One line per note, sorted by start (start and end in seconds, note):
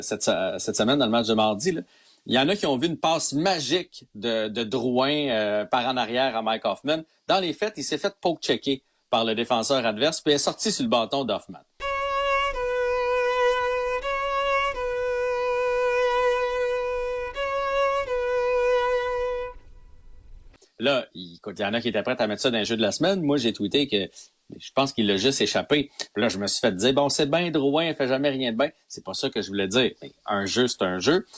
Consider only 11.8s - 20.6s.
11.80 12.53 C#5
12.53 14.01 B4
14.01 14.74 C#5
14.74 17.33 B4
17.34 18.06 C#5
18.06 19.54 B4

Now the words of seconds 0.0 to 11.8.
cette, semaine dans le match de mardi. Il y en a qui ont vu une passe magique de, Drouin euh, par en arrière à Mike Hoffman. Dans les faits, il s'est fait poke-checker par le défenseur adverse, puis est sorti sur le bâton d'Hoffman.